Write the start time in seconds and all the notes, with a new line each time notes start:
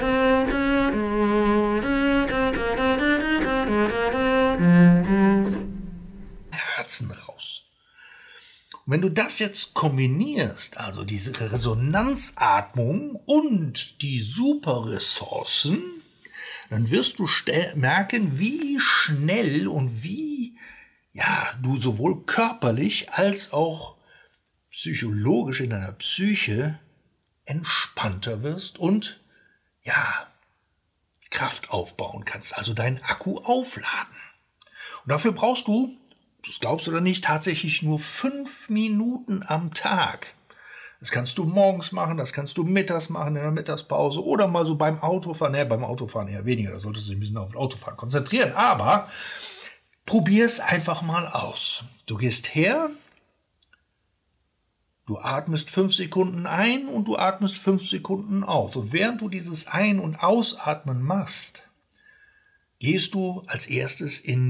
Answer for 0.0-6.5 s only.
0.00 C4
0.50 C#4
0.92 G#3
1.82 C#4
2.30 C4
2.55 A#3
2.77 C4
2.99 D4
3.20 D#4
3.44 C4
3.67 G#3
3.89 A#3
4.12 C4
4.58 F3
5.06 G3